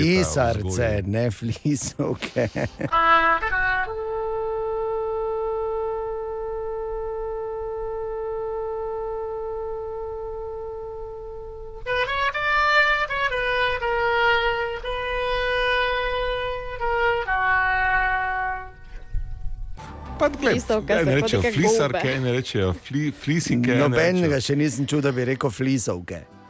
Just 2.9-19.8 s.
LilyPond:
\new Staff \with { instrumentName = "oboe" } { \time 4/4 \tempo 4 = 121 e'4 a'16 fis'8. a'2~ | a'1~ | a'1~ | a'1~ |
a'2 b'8 cis''8 d''4~ | d''8 cis''8 b'4 ais'2 | b'1 | ais'4 fis'2. | }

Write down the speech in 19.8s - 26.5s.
Pa gled, Flisovke ne rečejo flisarke, gobe. ne rečejo fli, flisike. ne Nobenega še nisem čutil, da bi rekel flisovke.